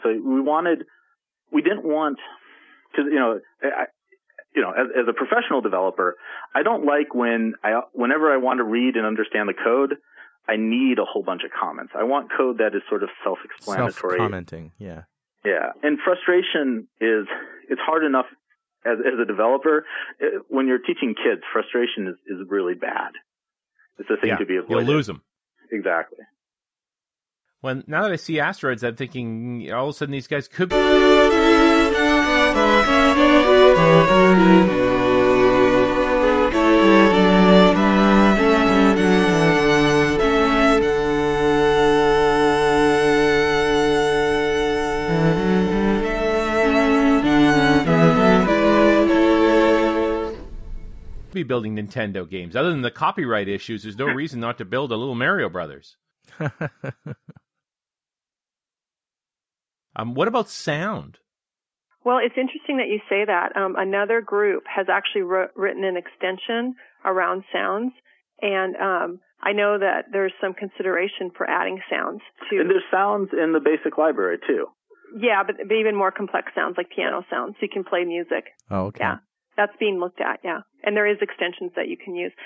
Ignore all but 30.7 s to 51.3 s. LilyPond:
<<
  \new Staff \with { instrumentName = "violin" } { \time 4/4 \tempo 4 = 98 d''4 e''4 fis''4 e''4 | d''4 cis''4 b'2~ | b'4. cis''4 d''4 e''8~ | e''4. fis''2 e''8~ |
e''8 fis''2.~ fis''8~ | fis''1~ | fis''4 e''2 fis''4 | e''4 d''4 cis''2 | }
  \new Staff \with { instrumentName = "violin" } { \time 4/4 a'2~ a'8 d''8 b'8 cis''8~ | cis''8 b'4 ais'4 fis'4.~ | fis'4 gis'8 a'2 b'8~ | b'8 a'2.~ a'8~ |
a'1~ | a'1~ | a'1 | gis'8 a'8 b'4 a'2 | }
  \new Staff \with { instrumentName = "viola" } { \time 4/4 fis'4 e'4 d'4. cis'8 | d'8 fis'8 g'8 fis'8 e'8 d'4.~ | d'4. e'4 d'4.~ | d'8 cis'4 d'2 cis'8~ |
cis'8 d'2.~ d'8~ | d'1~ | d'2 cis'4 d'8 cis'8 | b4 e'2. | }
  \new Staff \with { instrumentName = "cello" } { \time 4/4 d'4 cis'4 d'8 b8 gis8 ais8 | b4 e8 fis4 b,4.~ | b,8 b4 a8 g8 fis4 g8~ | g8 a8 g8 fis8 e8 d4 a8~ |
a8 d2.~ d8~ | d2.~ d8 e8 | fis8 g8 a2 d4 | e8 fis8 gis4 a2 | }
>>